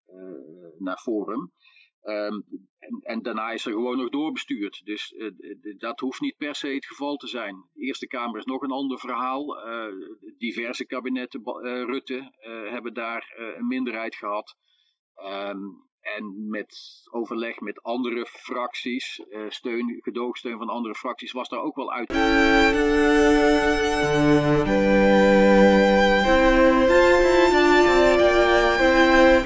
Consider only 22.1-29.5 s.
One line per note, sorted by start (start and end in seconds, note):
22.10 22.73 C#4
22.10 22.73 E4
22.10 24.67 A4
22.10 22.73 G5
22.73 26.24 D4
22.73 24.01 D4
22.73 24.65 F#5
24.02 24.65 D3
24.65 26.24 G3
24.65 26.22 B4
24.65 26.88 G5
26.22 26.88 C4
26.22 26.89 E4
26.22 27.50 C5
26.88 27.20 F4
26.88 28.80 F4
26.88 28.16 A5
27.23 27.51 E4
27.51 27.83 D4
27.51 28.78 D5
27.87 28.19 C4
28.18 28.80 A#3
28.18 29.45 G5
28.78 29.44 C4
28.78 29.44 E4
28.78 29.42 C5